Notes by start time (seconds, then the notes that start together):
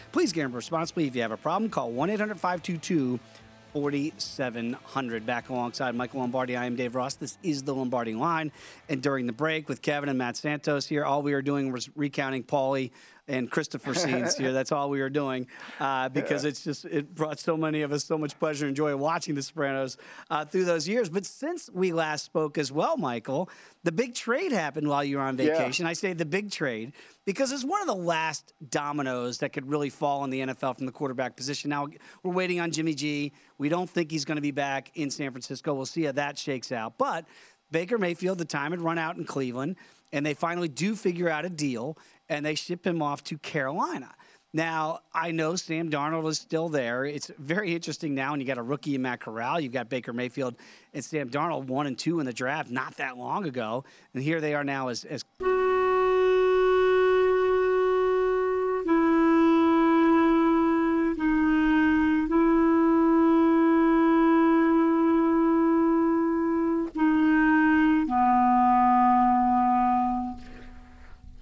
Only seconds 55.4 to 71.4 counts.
55.40 F#4
58.84 E4
61.16 D#4
62.27 E4
66.95 D#4
68.06 B3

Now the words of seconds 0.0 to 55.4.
Please gamble responsibly. If you have a problem, call 1-800-522- 4700. Back alongside Michael Lombardi, I am Dave Ross. This is the Lombardi line. And during the break with Kevin and Matt Santos here, all we are doing was recounting Paulie and Christopher scenes here. That's all we were doing uh, because it's just it brought so many of us so much pleasure and joy watching The Sopranos uh, through those years. But since we last spoke as well, Michael, the big trade happened while you were on vacation. Yeah. I say the big trade because it's one of the last dominoes that could really fall in the NFL from the quarterback position. Now we're waiting on Jimmy G. We don't think he's going to be back in San Francisco. We'll see how that shakes out, but. Baker Mayfield, the time had run out in Cleveland, and they finally do figure out a deal and they ship him off to Carolina. Now, I know Sam Darnold is still there. It's very interesting now, and you got a rookie in Matt Corral. You've got Baker Mayfield and Sam Darnold, one and two in the draft not that long ago. And here they are now as, as